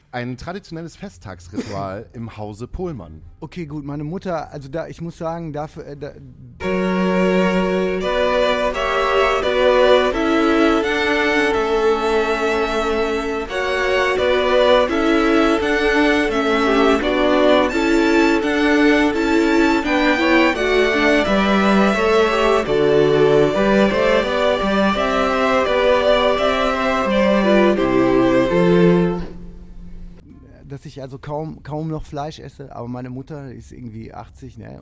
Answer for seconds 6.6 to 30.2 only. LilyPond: <<
  \new Staff \with { instrumentName = "violin" } { \time 4/4 \tempo 4 = 85 cis''2 d''4 e''4 | d''4 e''4 fis''4 e''4~ | e''4.~ e''16 fis''4 d''4 e''16~ | e''8. fis''4 e''4 d''4 a''16~ |
a''8. fis''4 a''4 g''4 fis''16~ | fis''8. e''2 d''4~ d''16~ | d''2 e''4 d''4 | e''4 d''4 c''2 | }
  \new Staff \with { instrumentName = "violin" } { \time 4/4 ais'2 b'4 cis''4 | b'4 a'2.~ | a'4.~ a'16 cis''4 b'4 a'16~ | a'2~ a'16 g'8 fis'4 a'16~ |
a'2~ a'8. b'8 cis''8 d''16~ | d''4.~ d''16 cis''4 a'4~ a'16 | b'8 c''8 d''4. c''8 b'8 d''8~ | d''8 c''4 b'8 g'4 a'4 | }
  \new Staff \with { instrumentName = "viola" } { \time 4/4 fis'2. g'4 | fis'4 e'4 d'8. cis'4~ cis'16~ | cis'4.~ cis'16 fis'2 e'16~ | e'8. d'4 cis'4 d'4 e'16~ |
e'8. d'4 e'4 d'8 e'8 fis'16~ | fis'16 d'8 b'4 a'8 g'8 fis'4~ fis'16 | g'1~ | g'4. f'8 e'4 f'4 | }
  \new Staff \with { instrumentName = "cello" } { \time 4/4 fis2 b4 ais4 | b4 cis'4 d'4 a4~ | a4.~ a16 ais4 b4 cis'16~ | cis'8. d'4 a4 b4 cis'16~ |
cis'8. d'4 cis'4 b4 a16~ | a8. g4 a4 d4~ d16 | g8 a8 b8 g8 c'4 b4 | c'4 g4 c4 f4 | }
>>